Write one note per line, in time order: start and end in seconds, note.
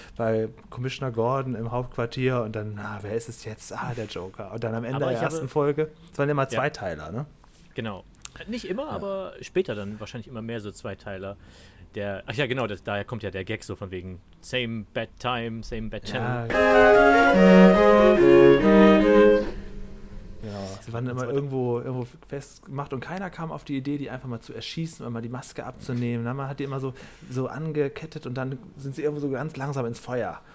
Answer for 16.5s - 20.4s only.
16.50 16.94 C4
16.50 17.14 G#4
16.50 17.12 D#5
16.50 16.72 G#5
16.73 16.93 F#5
16.93 17.33 C#4
16.93 17.35 F5
17.13 17.24 A#4
17.13 17.74 C#5
17.26 17.35 B4
17.33 17.74 F#3
17.33 17.75 A#4
17.33 18.19 D#5
17.74 18.16 G#3
17.74 17.96 G#4
17.74 18.16 C5
17.99 18.15 F#4
18.15 18.60 C#3
18.15 18.57 F4
18.15 18.59 G#4
18.15 18.61 C#5
18.58 19.00 G3
18.58 19.41 D#4
18.58 19.00 A#4
18.58 19.01 D#5
19.00 19.41 G#3
19.00 19.41 G#4
19.00 19.43 C5